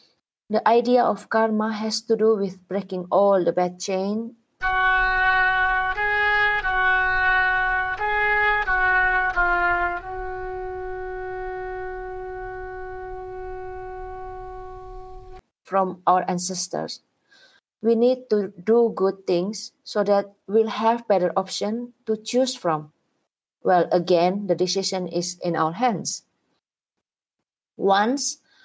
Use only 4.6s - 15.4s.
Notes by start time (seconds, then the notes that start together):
4.61 F#4
5.95 G#4
6.62 F#4
7.99 G#4
8.66 F#4
9.34 F4
10.01 F#4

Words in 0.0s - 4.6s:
The idea of karma has to do with breaking all the bad chain